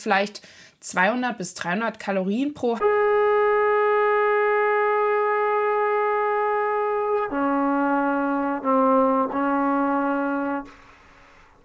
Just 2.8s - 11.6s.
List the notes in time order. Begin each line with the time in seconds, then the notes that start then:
2.80 G#4
7.30 C#4
8.62 C4
9.32 C#4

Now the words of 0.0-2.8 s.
vielleicht 200 bis 300 Kalorien pro